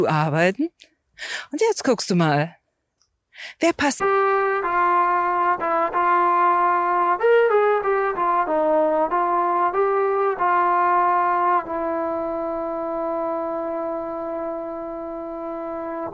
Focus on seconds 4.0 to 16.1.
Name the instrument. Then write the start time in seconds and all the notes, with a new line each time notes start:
trombone
4.00 G4
4.63 F4
5.60 E4
5.93 F4
7.19 A#4
7.50 G#4
7.83 G4
8.15 F4
8.47 D#4
9.10 F4
9.73 G4
10.38 F4
11.65 E4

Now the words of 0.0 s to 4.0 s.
du arbeiten? Und jetzt guckst du mal, Wer passt